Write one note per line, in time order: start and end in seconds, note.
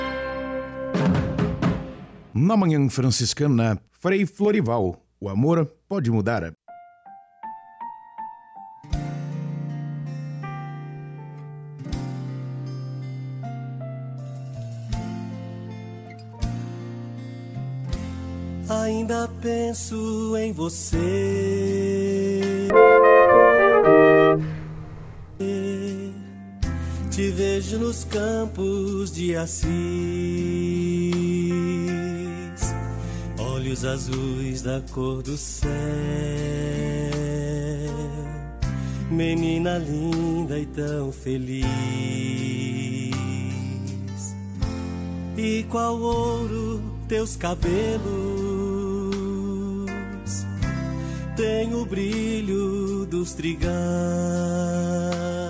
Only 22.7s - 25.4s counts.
22.70 23.26 A3
22.70 23.55 F4
22.70 23.53 C5
22.70 23.02 F5
23.02 23.27 D#5
23.27 23.83 A#3
23.27 23.82 D5
23.57 23.71 G4
23.57 24.40 A#4
23.72 23.84 G#4
23.83 24.38 D#3
23.83 24.39 G4
23.83 24.38 D#5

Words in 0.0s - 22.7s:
Na Manhã Franciscana, Frei Florival. O amor pode mudar. Ainda penso em você.